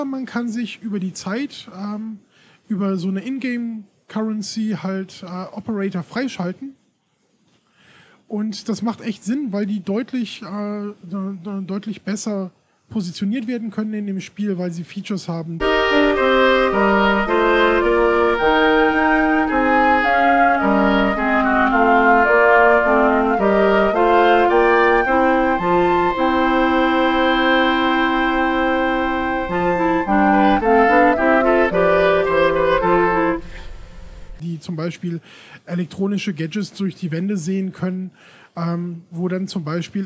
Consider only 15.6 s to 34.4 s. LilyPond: <<
  \new Staff \with { instrumentName = "flute" } { \time 4/4 \tempo 4 = 108 dis''1 | d''4 g''2 gis''4 | f''4 dis''2 f''4 | d''4. dis''16 f''16 dis''4 f''4 |
g''2 a''4 g''4~ | g''1~ | g''4 a''4 g''4 f''4 | e''4 d''4 c''2 | }
  \new Staff \with { instrumentName = "oboe" } { \time 4/4 ais'4 c''4 ais'4 c''4 | ais'2. gis'4~ | gis'4 ais'4 gis'8 fis'8 f'4~ | f'2 ais'4 c''4 |
d''4 c''2.~ | c''1~ | c''2~ c''8 b'8 a'4 | g'8 a'8 b'4 c''8 b'8 a'4 | }
  \new Staff \with { instrumentName = "clarinet" } { \time 4/4 g'2. f'4~ | f'4 dis'2. | cis'2 c'2 | ais4 c'4 g'4 f'4~ |
f'4 e'4 f'4 e'4~ | e'1~ | e'4 f'8 e'8 d'4 c'8 d'8 | e'8 f'8 g'2 f'8 e'8 | }
  \new Staff \with { instrumentName = "bassoon" } { \time 4/4 dis'8 d'8 c'4 g4 a4 | ais4 dis4 dis'4 c'4 | cis'4 g4 gis4 a4 | ais4 a4 g4 a4 |
ais4 c'4 f4 c'4~ | c'1~ | c'4 f4 g4 a8 b8 | c'4 f4 e4 f4 | }
>>